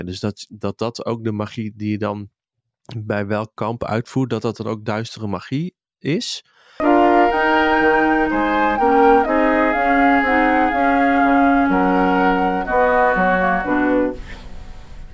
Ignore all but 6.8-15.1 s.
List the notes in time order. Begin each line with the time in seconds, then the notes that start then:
6.80 D4 F4 A#4 F5
7.30 D#4 G5
7.80 D#3
8.30 G#3 C5 G#5
8.76 A#3 C#4 A#4 G5
9.23 C4 D#4 G#4 D#5
9.72 C#4 F5
10.22 C4 D#4 F#5
10.70 C#4 F5
11.22 C#3
11.68 F#3 A#4 F#5
12.65 B3 F#4 D#5
13.15 F#3 C#5
13.37 A#3
13.64 B2 D4 B4